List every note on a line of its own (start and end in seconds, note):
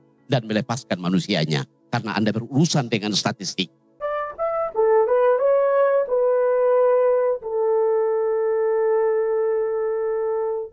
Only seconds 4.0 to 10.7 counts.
4.00 4.33 D5
4.38 4.71 E5
4.75 5.07 A4
5.07 5.38 B4
5.38 6.05 C#5
6.08 7.41 B4
7.42 10.72 A4